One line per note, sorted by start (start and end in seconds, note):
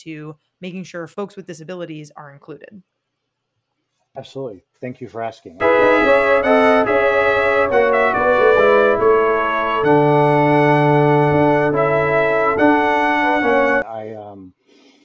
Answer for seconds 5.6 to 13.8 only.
5.60 5.79 E4
5.60 6.44 G#4
5.60 6.03 B4
5.60 6.42 E5
5.80 6.01 D#4
6.03 6.43 C#4
6.03 6.43 C#5
6.42 6.85 C4
6.42 6.85 A4
6.42 6.85 D#5
6.42 6.84 F#5
6.85 7.70 C#4
6.85 7.70 G#4
6.85 8.13 C#5
6.85 7.70 E5
7.70 8.12 A#3
7.70 8.56 F#4
7.70 7.92 F#5
7.92 8.13 E5
8.13 8.36 B3
8.13 9.00 B4
8.13 8.98 D5
8.38 8.55 A3
8.55 8.98 G#3
8.55 9.84 E4
8.98 9.83 A3
8.98 13.21 A4
8.98 9.84 C#5
9.83 11.30 D3
9.83 11.72 D4
9.83 11.74 F#5
11.31 11.71 D4
11.71 12.56 C#4
11.71 12.57 E4
11.71 12.57 E5
12.57 13.42 D4
12.57 13.41 D4
12.57 13.82 F#5
13.21 13.42 B4
13.41 13.82 A#3
13.41 13.82 C#4
13.41 13.82 C#5